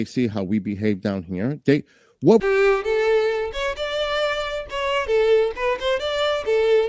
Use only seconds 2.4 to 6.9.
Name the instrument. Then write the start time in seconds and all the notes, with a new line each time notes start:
violin
2.41 G4
2.84 A4
3.53 C#5
3.76 D5
4.69 C#5
5.06 A4
5.56 B4
5.80 C5
5.99 D5
6.45 A4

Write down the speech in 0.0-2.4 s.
see how we behave down here? They what